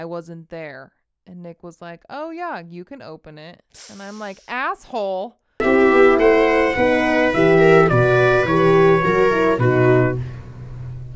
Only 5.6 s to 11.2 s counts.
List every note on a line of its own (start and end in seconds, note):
5.60 5.92 C4
5.60 6.74 E4
5.60 6.19 G4
5.60 6.17 E5
5.92 6.17 B3
6.17 6.74 A3
6.17 6.75 C5
6.17 7.32 F#5
6.75 7.33 B3
6.75 7.33 D#4
6.75 7.58 B4
7.33 7.90 E3
7.33 7.89 G4
7.33 7.88 E5
7.58 7.87 A#4
7.88 8.44 B2
7.88 8.46 F#4
7.88 9.04 B4
7.88 8.45 D5
8.44 9.01 E3
8.44 9.01 G4
8.44 9.59 C#5
9.01 9.58 F#3
9.01 9.29 F#4
9.01 9.59 A#4
9.30 9.59 E4
9.58 10.14 B2
9.58 10.16 D#4
9.58 10.16 F#4
9.58 10.15 B4